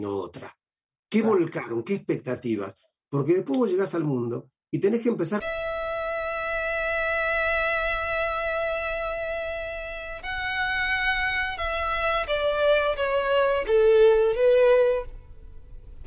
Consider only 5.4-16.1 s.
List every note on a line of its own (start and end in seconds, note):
5.40 10.22 E5
10.22 11.57 F#5
11.57 12.26 E5
12.27 12.96 D5
12.96 13.65 C#5
13.66 14.35 A4
14.35 15.04 B4